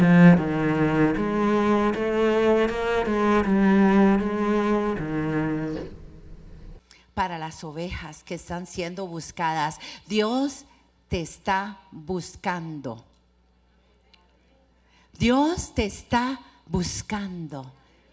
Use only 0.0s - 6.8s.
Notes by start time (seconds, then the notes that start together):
0.00 F3
0.37 D#3
1.16 G#3
1.94 A3
2.69 A#3
3.05 G#3
3.44 G3
4.19 G#3
4.98 D#3